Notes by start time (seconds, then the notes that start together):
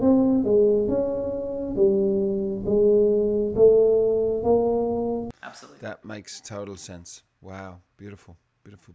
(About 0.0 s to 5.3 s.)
0.00 C4
0.44 G#3
0.88 C#4
1.75 G3
2.66 G#3
3.55 A3
4.43 A#3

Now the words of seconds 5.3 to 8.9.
absolutely. that makes total sense. Wow, beautiful, beautiful,